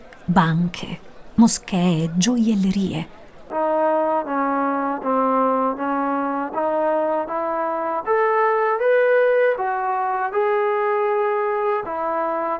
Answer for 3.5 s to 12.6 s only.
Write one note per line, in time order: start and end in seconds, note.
3.50 4.25 D#4
4.25 5.01 C#4
5.02 5.76 C4
5.76 6.52 C#4
6.53 7.27 D#4
7.27 8.03 E4
8.05 8.80 A4
8.80 9.56 B4
9.57 10.32 F#4
10.32 11.84 G#4
11.85 12.60 E4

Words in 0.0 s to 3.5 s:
banche, moschee, gioiellerie